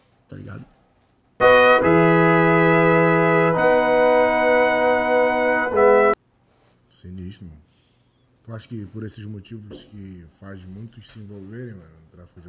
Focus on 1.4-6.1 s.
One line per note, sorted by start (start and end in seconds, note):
1.40 1.80 B3
1.40 1.82 F#4
1.40 6.14 B4
1.40 1.80 D#5
1.82 3.55 E3
1.82 3.53 G#4
1.82 3.56 E5
3.53 5.71 B3
3.53 5.69 D#4
3.53 5.72 F#5
5.71 6.14 G#3
5.71 6.14 B3
5.71 6.14 E5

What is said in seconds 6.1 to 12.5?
Sinistro, mano. Tu acha que por esses motivos que faz muitos se envolverem, mano, no tráfico de